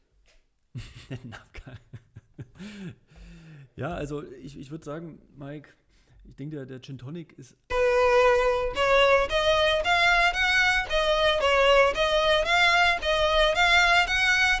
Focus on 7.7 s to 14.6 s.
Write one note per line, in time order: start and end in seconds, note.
7.70 8.74 B4
8.75 9.28 C#5
9.29 9.82 D#5
9.84 10.33 F5
10.33 10.86 F#5
10.89 11.40 D#5
11.40 11.93 C#5
11.94 12.44 D#5
12.44 12.97 F5
13.02 13.54 D#5
13.54 14.06 F5
14.06 14.60 F#5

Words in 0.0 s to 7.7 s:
netten Abgang. Ja, also ich, ich würde sagen, Mike, ich denke, der, der Gin Tonic ist